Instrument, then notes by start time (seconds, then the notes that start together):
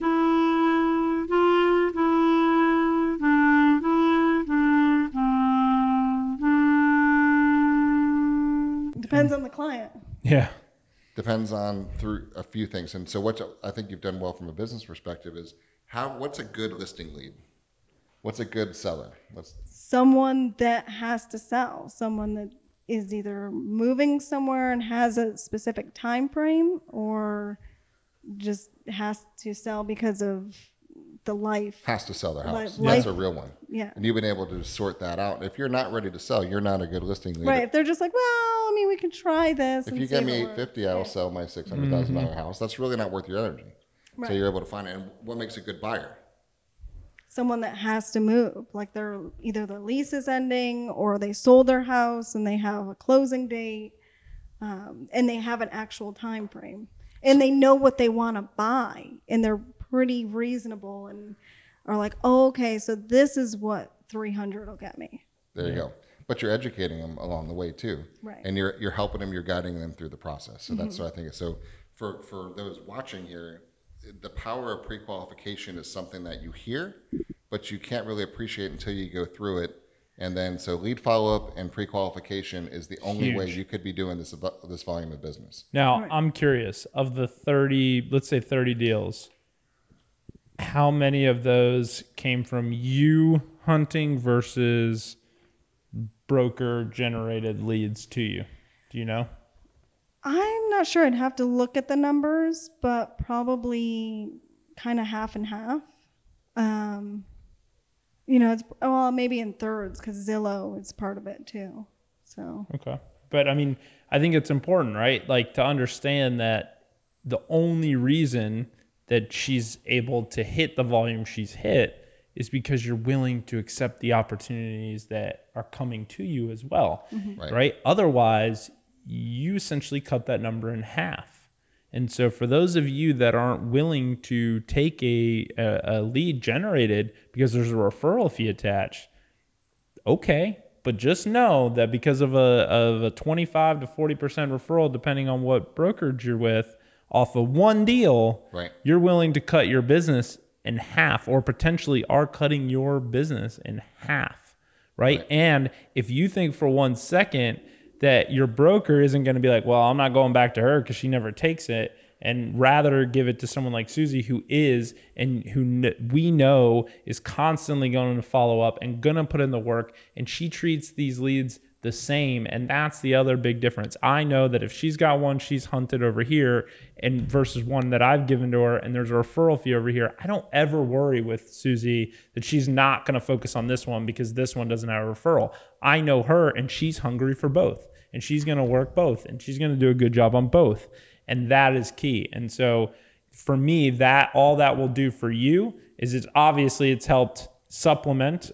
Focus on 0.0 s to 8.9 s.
clarinet
0.01 E4
1.28 F4
1.93 E4
3.18 D4
3.80 E4
4.44 D4
5.12 C4
6.38 D4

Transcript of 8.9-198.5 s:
Depends on the client. Yeah. Depends on through a few things. And so what I think you've done well from a business perspective is how what's a good listing lead? What's a good seller? Let's Someone that has to sell. Someone that is either moving somewhere and has a specific time frame or just has to sell because of the life. has to sell their house. like- That's a real one. Yeah. And you've been able to sort that out. If you're not ready to sell, you're not a good listing lead. Right. If they're just like, well, I mean, we can try this. If and you give me it eight works. fifty, I will sell my six hundred thousand dollar house. That's really not worth your energy. Right. So you're able to find it. And what makes a good buyer? someone that has to move like they're either their lease is ending or they sold their house and they have a closing date um, and they have an actual time frame and they know what they want to buy and they're pretty reasonable and are like oh, okay so this is what 300 will get me There you go. But you're educating them along the way too, Right. And you're you're helping them. You're guiding them through the process. So that's mm-hmm. what I think. is So for for those watching here, the power of pre-qualification is something that you hear, but you can't really appreciate until you go through it And then, so lead follow up and pre qualification is the only way you could be doing this this volume of business. Now, Right. I'm curious of the 30, let's say 30 deals, how many of those came from you hunting versus broker generated leads to you? Do you know? I'm not sure. I'd have to look at the numbers, but probably kind of half and half. Um, you know, it's well maybe in thirds because Zillow is part of it too. So Okay. But I mean, I think it's important, right? Like to understand that the only reason that she's able to hit the volume she's hit is because you're willing to accept the opportunities that are coming to you as well. Mm-hmm. Right. Right. Otherwise, you essentially cut that number in half. And so, for those of you that aren't willing to take a, a, a lead generated because there's a referral fee attached, okay but just know that because of a of a 25 to 40% referral depending on what brokerage you're with off of one deal Right. you're willing to cut your business in half or potentially are cutting your business in half right, Right. and if you think for one second that your broker isn't going to be like well i'm not going back to her because she never takes it and rather give it to someone like Susie who is and who we know is constantly going to follow up and going to put in the work and she treats these leads the same and that's the other big difference. I know that if she's got one she's hunted over here and versus one that I've given to her and there's a referral fee over here, I don't ever worry with Susie that she's not going to focus on this one because this one doesn't have a referral. I know her and she's hungry for both and she's going to work both and she's going to do a good job on both and that is key and so for me that all that will do for you is it's obviously it's helped supplement